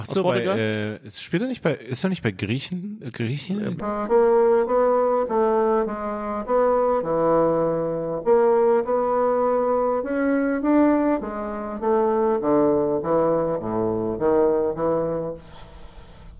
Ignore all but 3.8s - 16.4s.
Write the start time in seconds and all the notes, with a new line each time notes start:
3.80 G#3
4.08 A#3
4.66 B3
5.28 A3
5.85 G#3
6.45 B3
7.02 E3
8.24 A#3
8.84 B3
10.03 C#4
10.62 D4
11.20 G#3
11.80 A3
12.41 D3
13.02 E3
13.59 A2
14.19 D#3
14.74 E3